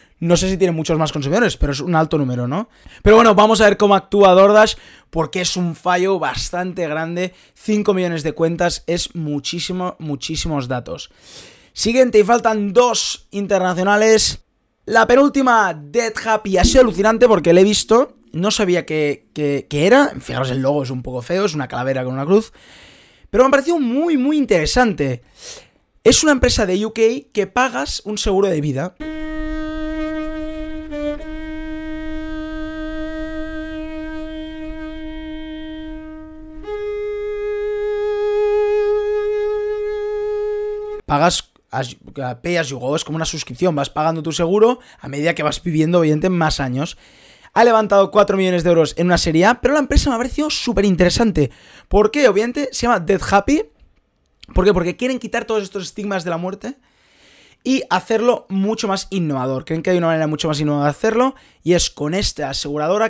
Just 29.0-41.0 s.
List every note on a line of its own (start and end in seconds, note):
29.00 30.90 D#4
30.90 31.17 D4
31.18 36.63 D#4
36.63 40.99 G#4